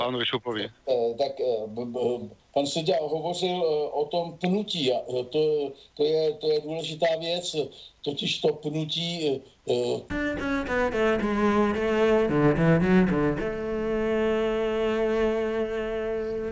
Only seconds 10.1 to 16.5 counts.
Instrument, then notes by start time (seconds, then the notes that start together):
cello
10.10 D4
10.39 C#4
10.67 B3
10.92 A3
11.21 G#3
11.74 A3
12.29 D3
12.57 E3
12.80 F#3
13.10 D3
13.40 A3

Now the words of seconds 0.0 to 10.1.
pánovi Šupovi. Tak pan Seďa hovořil o tom pnutí. To, to, je, to je důležitá věc, totiž to pnutí